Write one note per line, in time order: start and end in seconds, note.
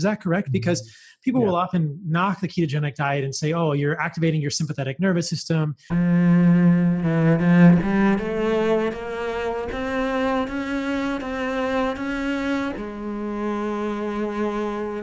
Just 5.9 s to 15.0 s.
5.90 7.03 F3
7.03 7.39 E3
7.39 7.77 F3
7.82 8.18 G3
8.18 8.92 A3
8.92 9.68 A#3
9.72 10.47 C4
10.47 11.20 C#4
11.20 11.96 C4
11.96 12.72 C#4
12.76 15.03 G#3